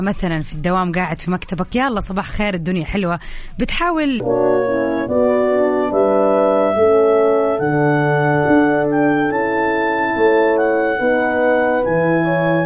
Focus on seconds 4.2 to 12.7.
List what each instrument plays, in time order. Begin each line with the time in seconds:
4.20 tuba A#3, horn D4 F#4, clarinet C#5
4.66 horn C#4 E4
5.07 tuba B3, horn B3 F#4, clarinet D5
5.50 horn D4
5.89 tuba G3, horn B4, clarinet E5
6.75 tuba A3, horn C#4 A4
7.59 tuba D3, horn D4, clarinet F#5
8.46 tuba D4
8.90 clarinet G5
9.30 tuba C#4, horn E4, clarinet A5
10.16 tuba A3, horn C#5
10.57 clarinet F#5
10.98 tuba B3, horn D#4 B4
11.82 tuba E3, horn E4, clarinet G#5
12.24 horn C#5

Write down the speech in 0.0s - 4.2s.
مثلا في الدوام قاعد في مكتبك يلا صباح خير الدنيا حلوة. بتحاول